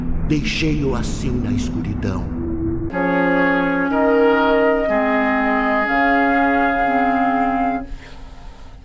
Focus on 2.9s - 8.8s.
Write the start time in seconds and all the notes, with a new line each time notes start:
2.90 F3 C#4 G#4 C#5
3.89 D#3 A#4 D#5
4.87 G#3 C4 G#4
5.84 C#3 C#4 F5
6.85 C4